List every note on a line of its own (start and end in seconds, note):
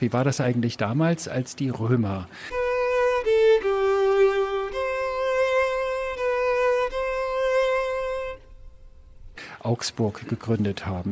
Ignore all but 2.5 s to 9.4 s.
2.50 3.23 B4
3.24 3.60 A4
3.62 4.72 G4
4.72 6.16 C5
6.16 6.89 B4
6.90 8.37 C5